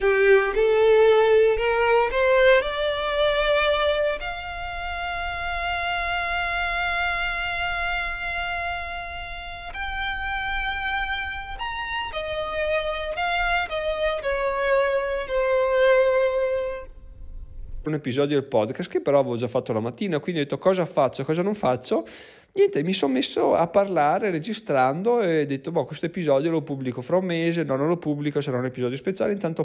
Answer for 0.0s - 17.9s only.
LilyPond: \new Staff \with { instrumentName = "violin" } { \time 4/4 \tempo 4 = 114 g'4 a'2 ais'4 | c''4 d''2. | f''1~ | f''1~ |
f''2~ f''8 g''4.~ | g''2 ais''4 dis''4~ | dis''4 f''4 dis''4 cis''4~ | cis''4 c''2. | }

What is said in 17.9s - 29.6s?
un episodio del podcast che però avevo già fatto la mattina, quindi ho detto cosa faccio, cosa non faccio. Niente, mi sono messo a parlare registrando e ho detto, boh, questo episodio lo pubblico fra un mese, no, non lo pubblico, sarà un episodio speciale. Intanto